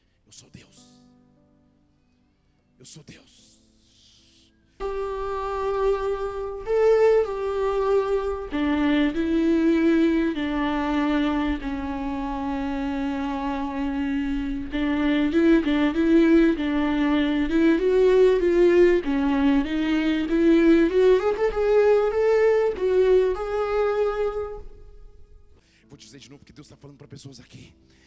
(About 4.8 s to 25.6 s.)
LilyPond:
\new Staff \with { instrumentName = "viola" } { \time 4/4 \tempo 4 = 97 g'2. a'4 | g'2 d'4 e'4~ | e'4 d'2 cis'4~ | cis'1 |
d'4 e'8 d'8 e'4 d'4~ | d'8 e'8 fis'4 f'4 cis'4 | dis'4 e'4 fis'8 gis'16 a'16 gis'4 | a'4 fis'4 gis'2 | }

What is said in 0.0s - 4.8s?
eu sou Deus. Eu sou Deus.